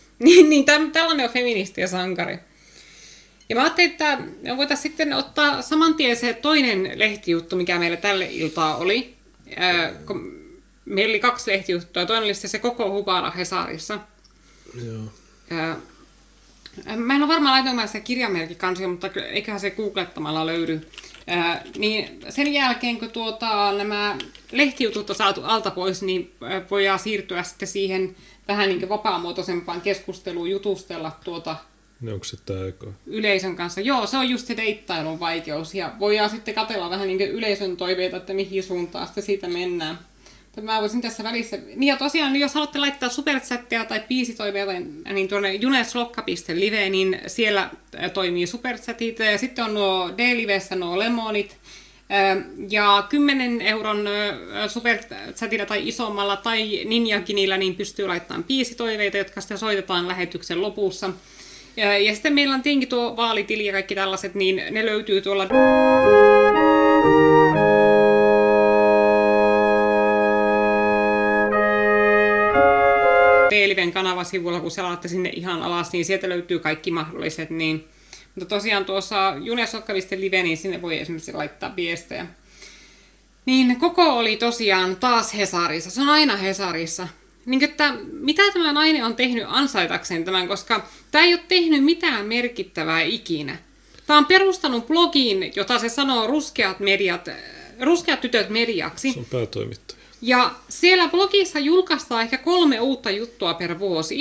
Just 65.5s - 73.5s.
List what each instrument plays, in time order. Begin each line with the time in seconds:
65.50 tuba C4, trombone D#4, horn C5, trumpet G#5
66.03 tuba G#3, trombone G#4
66.53 tuba D#4, horn C#5, trumpet A#5
67.02 tuba D#3, trombone G4, horn A#4
67.51 tuba G#3, trombone D#4, horn C5, trumpet G#5
71.51 trombone G#4, trumpet D#5
72.51 tuba C#4, horn C#5, trumpet F5
73.02 horn C5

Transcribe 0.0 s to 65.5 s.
Niin, niin tällainen on feministi ja sankari. Ja mä ajattelin, että voitaisiin sitten ottaa saman tien se toinen lehtijuttu, mikä meillä tälle iltaa oli. Ää, meillä oli kaksi lehtijuttua. Toinen oli se koko Hubara Hesarissa. Joo. Ää, mä en ole varmaan laitoin se kirjamerkikansio, mutta eiköhän se googlettamalla löydy. Ää, niin sen jälkeen, kun tuota, nämä lehtijutut on saatu alta pois, niin voidaan siirtyä sitten siihen vähän niin vapaamuotoisempaan keskusteluun, jutustella tuota ne onko se tämä? Yleisön kanssa. Joo, se on just se deittailun vaikeus. Ja voidaan sitten katella vähän niin yleisön toiveita, että mihin suuntaan sitten siitä mennään. Mä voisin tässä välissä... Niin ja tosiaan, jos haluatte laittaa superchatteja tai biisitoiveita, niin tuonne juneslokka.live, niin siellä toimii superchatit. Ja sitten on nuo D-livessä nuo lemonit. Ja 10 euron superchatilla tai isommalla tai ninjakinillä niin pystyy laittamaan biisitoiveita, jotka sitten soitetaan lähetyksen lopussa. Ja, ja sitten meillä on tietenkin tuo vaalitili ja kaikki tällaiset, niin ne löytyy tuolla